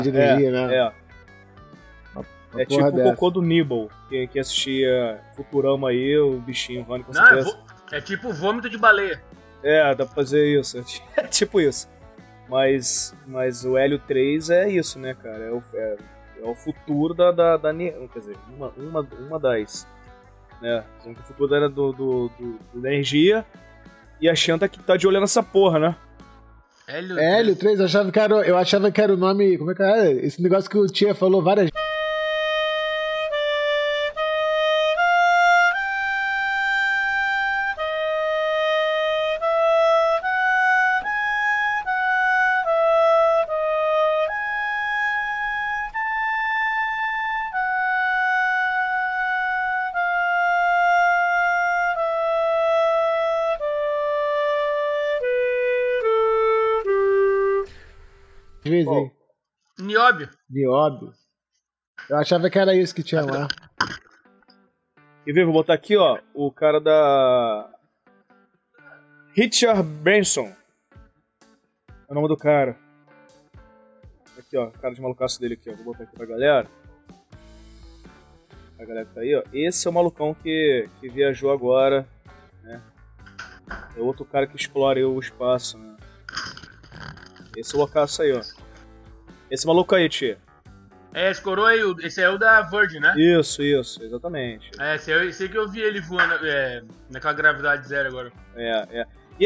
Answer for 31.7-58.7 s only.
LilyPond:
\new Staff \with { instrumentName = "clarinet" } { \time 4/4 \tempo 4 = 74 dis''2 d''4 dis''4 | f''4 g''2~ g''8 dis''8~ | dis''4. e''4 fis''4 gis''8~ | gis''8 fis''4 e''4 dis''4 gis''8~ |
gis''4. a''2 fis''8~ | fis''2~ fis''8 f''4.~ | f''4 e''2 d''4~ | d''4 b'4 a'4 g'4 | }